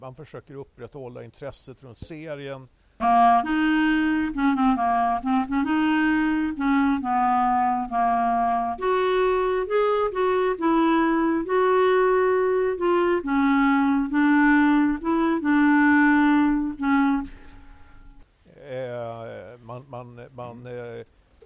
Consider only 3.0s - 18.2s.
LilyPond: \new Staff \with { instrumentName = "clarinet" } { \time 4/4 \tempo 4 = 135 ais4 dis'2 cis'8 c'8 | ais4 c'8 cis'8 dis'2 | cis'4 b2 ais4~ | ais4 fis'2 gis'4 |
fis'4 e'2 fis'4~ | fis'2 f'4 cis'4~ | cis'4 d'2 e'4 | d'2. cis'4 | }